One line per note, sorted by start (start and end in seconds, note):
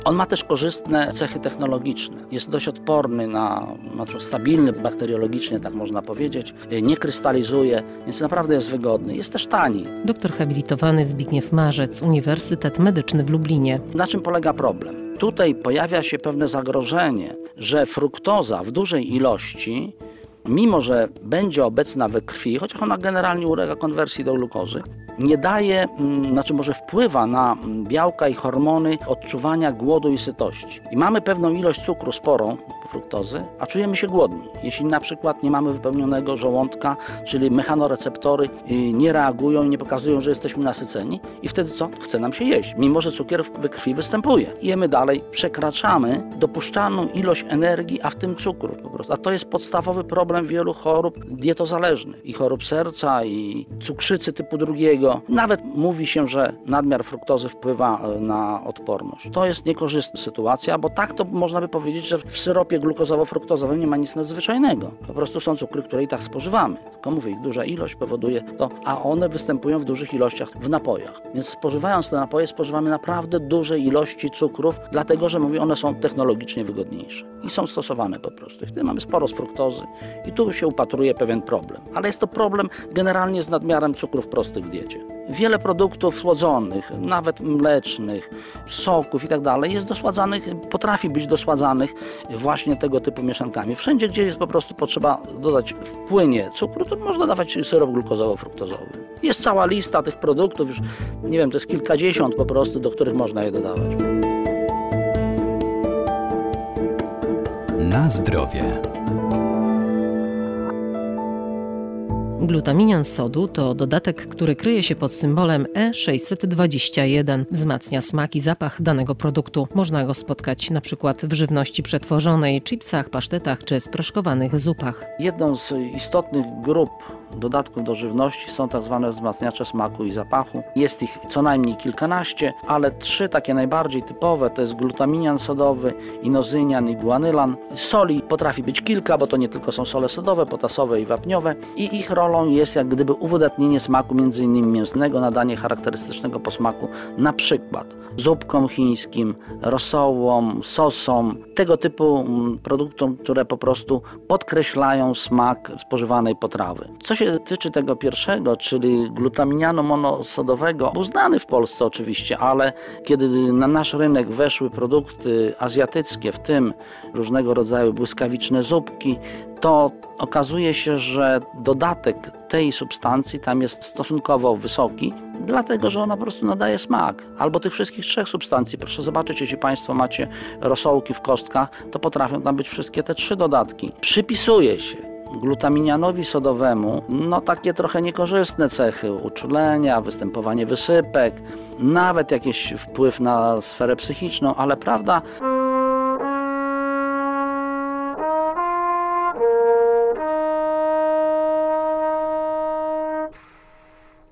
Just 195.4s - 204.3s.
195.40 196.19 C4
196.20 198.17 C#4
198.18 198.55 D#4
198.55 199.34 F4
199.36 200.15 A#3
200.15 203.31 D#4